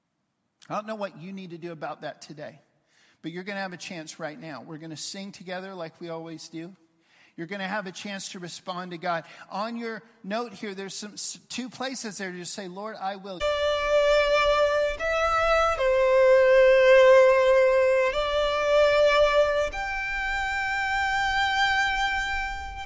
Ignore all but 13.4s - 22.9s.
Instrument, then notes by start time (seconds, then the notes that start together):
violin
13.40 D5
14.99 E5
15.78 C5
18.12 D5
19.72 G5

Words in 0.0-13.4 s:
I don't know what you need to do about that today, but you're going to have a chance right now. We're going to sing together like we always do. You're going to have a chance to respond to God. On your note here, there's some two places there to say, Lord, I will.